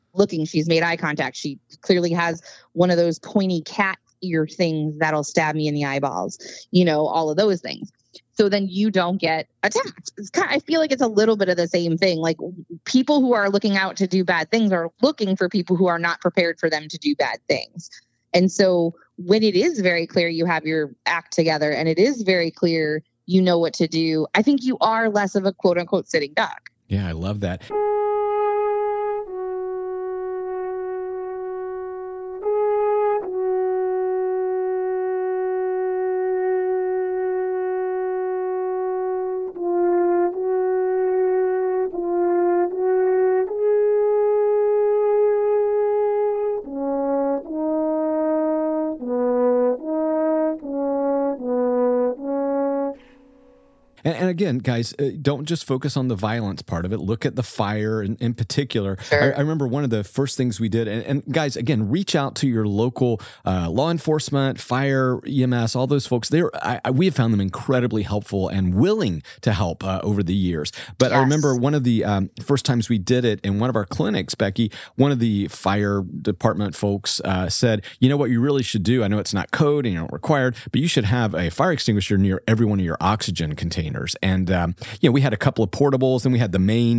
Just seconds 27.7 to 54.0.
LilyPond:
\new Staff \with { instrumentName = "horn" } { \time 4/4 \tempo 4 = 76 gis'2 fis'2~ | fis'2 gis'4 fis'4~ | fis'1~ | fis'2. f'4 |
fis'2 f'4 fis'4 | gis'1 | cis'4 dis'2 b4 | dis'4 cis'4 b4 cis'4 | }